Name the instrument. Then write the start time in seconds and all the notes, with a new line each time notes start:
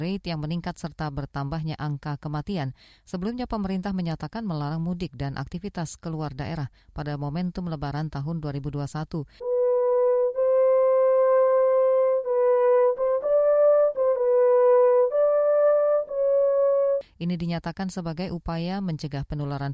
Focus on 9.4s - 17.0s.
horn
9.40 B4
10.34 C5
12.24 B4
12.97 C5
13.22 D5
13.95 C5
14.15 B4
15.11 D5
16.08 C#5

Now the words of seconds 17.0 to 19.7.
Ini dinyatakan sebagai upaya mencegah penularan